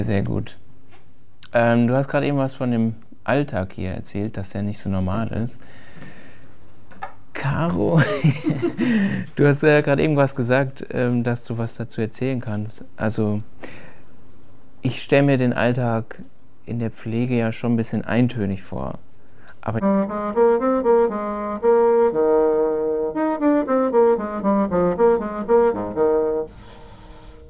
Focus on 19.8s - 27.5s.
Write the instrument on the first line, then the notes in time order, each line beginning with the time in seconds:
bassoon
19.80 G3
20.08 G#3
20.34 A#3
20.59 C4
20.83 A#3
21.08 G#3
21.61 A#3
22.11 D#3
23.14 D#4
23.39 D4
23.66 C4
23.91 A#3
24.17 G#3
24.42 G3
24.70 F3
24.97 A#3
25.18 G#3
25.47 A#3
25.73 G#2
25.94 D#3